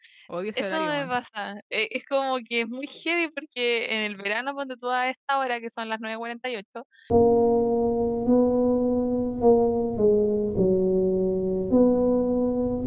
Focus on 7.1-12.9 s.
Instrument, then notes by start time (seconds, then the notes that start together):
tuba
7.10 A#3
8.25 B3
9.41 A#3
9.97 G#3
10.57 F#3
11.70 B3